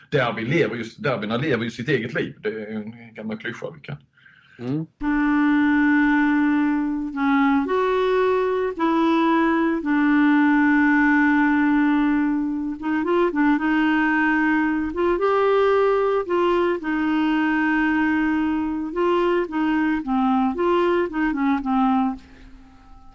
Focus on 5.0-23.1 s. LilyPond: \new Staff \with { instrumentName = "clarinet" } { \time 4/4 \tempo 4 = 112 d'1 | cis'4 fis'2 e'4~ | e'4 d'2.~ | d'2~ d'8 dis'8 f'8 d'8 |
dis'2~ dis'8 f'8 g'4~ | g'4 f'4 dis'2~ | dis'2 f'4 dis'4 | c'4 f'4 dis'8 cis'8 c'4 | }